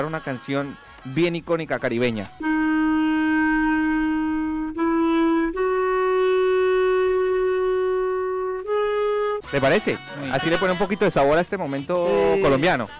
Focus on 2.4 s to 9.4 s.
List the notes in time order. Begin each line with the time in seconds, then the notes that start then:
2.40 D#4
4.74 E4
5.53 F#4
8.64 G#4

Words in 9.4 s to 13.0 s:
¿Le parece? Así le pone un poquito de sabor a este momento Sí. colombiano.